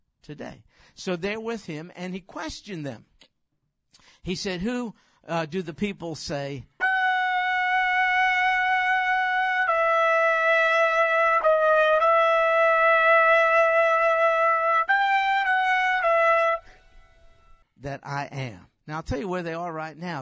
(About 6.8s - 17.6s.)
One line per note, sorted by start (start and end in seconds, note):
6.80 9.67 F#5
9.67 11.40 E5
11.42 11.99 D#5
11.99 14.87 E5
14.87 15.45 G5
15.45 16.02 F#5
16.02 16.60 E5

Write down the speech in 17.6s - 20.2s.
that I am? Now I'll tell you where they are right now.